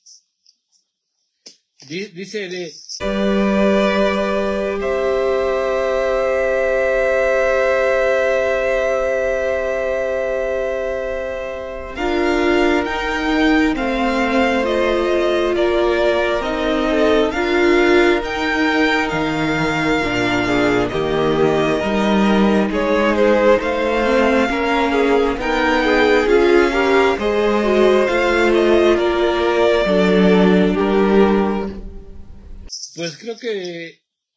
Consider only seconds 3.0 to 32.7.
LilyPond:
<<
  \new Staff \with { instrumentName = "violin" } { \time 4/4 \tempo 4 = 67 d''2 e''2~ | e''1~ | e''2 f''4 g''4 | f''4 dis''4 d''4 dis''4 |
f''4 g''4 f''2 | dis''2 cis''8 c''8 f''4~ | f''4 g''4 f''4 dis''4 | f''8 dis''8 d''2 ais'4 | }
  \new Staff \with { instrumentName = "violin" } { \time 4/4 b'2 c''2~ | c''1~ | c''2 ais'2 | c''2 ais'4. a'8 |
ais'2.~ ais'8 gis'8 | g'4 ais'4 gis'4 c''4 | ais'8 gis'8 ais'8 gis'4 ais'8 c''4~ | c''4 ais'4 a'4 g'4 | }
  \new Staff \with { instrumentName = "viola" } { \time 4/4 g'1~ | g'1~ | g'2 f'4 dis'4 | c'4 f'2 dis'4 |
f'4 dis'2 d'4 | ais4 dis'2~ dis'8 c'8 | cis'4 dis'4 f'8 g'8 gis'8 fis'8 | f'2 d'2 | }
  \new Staff \with { instrumentName = "cello" } { \time 4/4 g2 c'2~ | c'1~ | c'2 d'4 dis'4 | a2 ais4 c'4 |
d'4 dis'4 dis4 ais,4 | dis4 g4 gis4 a4 | ais4 b4 cis'4 gis4 | a4 ais4 fis4 g4 | }
>>